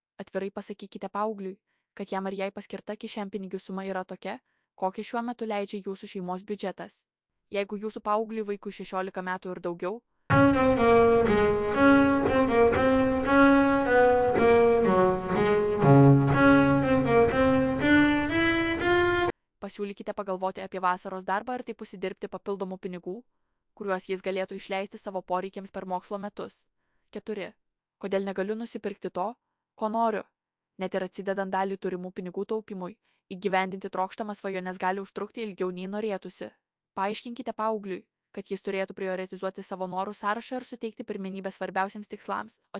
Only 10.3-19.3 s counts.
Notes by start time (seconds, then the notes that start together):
10.30 C#4
10.53 C4
10.77 A#3
11.27 G#3
11.74 C#4
12.29 C4
12.48 A#3
12.75 C4
13.25 C#4
13.85 B3
14.38 A#3
14.85 F#3
15.35 G#3
15.82 C#3
16.34 C#4
16.83 C4
17.05 A#3
17.30 C4
17.81 D4
18.29 E4
18.79 F4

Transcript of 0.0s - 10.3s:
Atvirai pasakykite paaugliui, kad jam ar jai paskirta kišenpinigių suma yra tokia, kokią šiuo metu leidžia jūsų šeimos biudžetas. Jeigu jūsų paaugliui vaikui 16 metų ir daugiau,